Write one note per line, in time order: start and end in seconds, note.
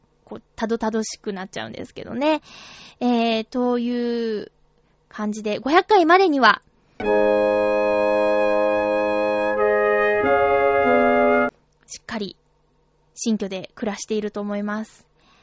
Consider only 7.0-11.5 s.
7.00 10.19 G#3
7.00 9.56 D#4
7.00 10.23 C5
7.00 9.58 G#5
9.56 11.48 G#4
9.56 10.22 D#5
10.22 10.83 C#4
10.22 10.86 C#5
10.22 11.49 F5
10.83 11.47 B3
10.83 11.49 D5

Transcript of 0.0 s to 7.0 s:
こう、たどたどしくなっちゃうんですけどね。えー、という 感じで、500回までには、